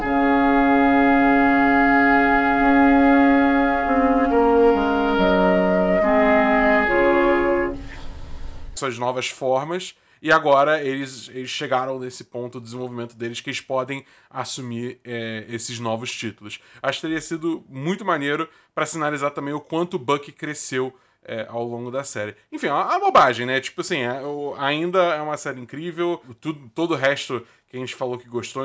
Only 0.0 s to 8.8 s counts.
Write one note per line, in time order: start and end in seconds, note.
0.00 2.59 C#3
0.00 6.02 C#4
0.00 4.29 G#4
0.00 5.15 F5
2.59 3.86 C#4
3.86 4.29 C4
4.30 4.73 A#3
4.30 6.01 A#4
4.74 5.17 G#3
5.16 6.00 F#3
5.16 6.86 D#5
6.00 6.86 G#3
6.00 6.87 C4
6.00 7.74 G#4
6.86 7.77 C#3
6.86 7.72 F4
6.86 7.72 C#5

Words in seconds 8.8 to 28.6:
suas novas formas e agora eles, eles chegaram nesse ponto do desenvolvimento deles que eles podem assumir é, esses novos títulos. Acho que teria sido muito maneiro para sinalizar também o quanto o Buck cresceu é, ao longo da série. Enfim, é uma bobagem, né? Tipo assim, é, o, ainda é uma série incrível, tudo, todo o resto que a gente falou que gostou